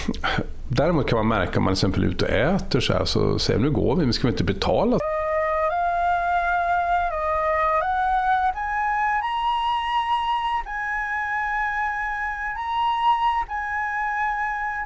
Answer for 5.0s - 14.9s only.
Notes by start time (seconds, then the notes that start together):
5.00 D#5
5.70 F5
7.10 D#5
7.80 F#5
8.54 G#5
9.21 A#5
10.65 G#5
12.56 A#5
13.48 G#5